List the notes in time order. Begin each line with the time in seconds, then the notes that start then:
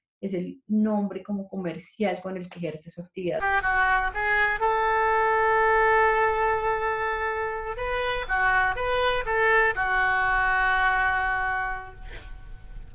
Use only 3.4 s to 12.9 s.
3.40 G4
3.62 F#4
4.13 G#4
4.60 A4
7.76 B4
8.28 F#4
8.75 B4
9.25 A4
9.75 F#4